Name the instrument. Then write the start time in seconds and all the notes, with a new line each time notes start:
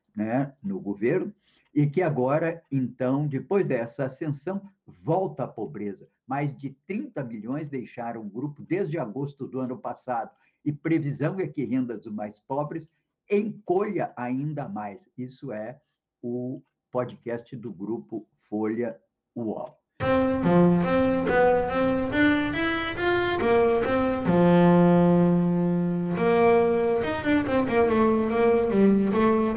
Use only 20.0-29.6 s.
double bass
20.01 C4
20.43 F3
20.84 C4
21.29 B3
21.69 C4
22.12 D4
22.53 E4
22.96 F4
23.40 A#3
23.84 C4
24.25 F3
26.17 A#3
27.03 D#4
27.23 D4
27.46 C4
27.68 A#3
27.89 A3
28.30 A#3
28.70 G3
29.13 A3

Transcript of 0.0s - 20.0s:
né, no governo, e que agora, então, depois dessa ascensão, volta à pobreza. Mais de 30 milhões deixaram o grupo desde agosto do ano passado, e previsão é que rendas dos mais pobres encolha ainda mais. Isso é o podcast do grupo Folha UOL.